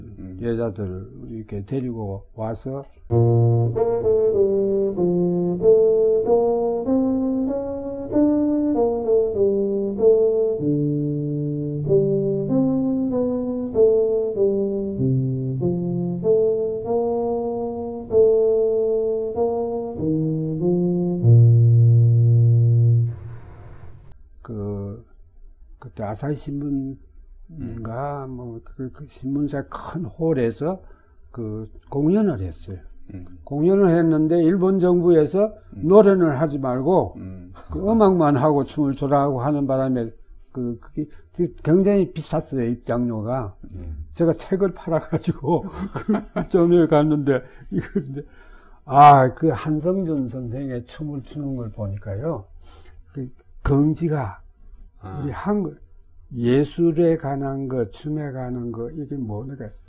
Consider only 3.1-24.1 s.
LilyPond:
\new Staff \with { instrumentName = "tuba" } { \time 4/4 \tempo 4 = 96 ais,4 ais8 a8 g4 f4 | a4 ais4 c'4 cis'4 | d'4 ais8 a8 g4 a4 | d2 g4 c'4 |
b4 a4 g4 c4 | f4 a4 ais2 | a2 ais4 dis4 | f4 ais,2. | }